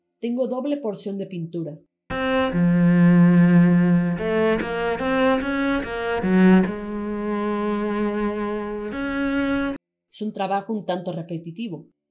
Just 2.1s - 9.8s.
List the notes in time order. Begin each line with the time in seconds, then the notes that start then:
2.10 C4
2.52 F3
4.18 A3
4.61 A#3
4.99 C4
5.41 C#4
5.83 A#3
6.22 F#3
6.66 G#3
8.92 C#4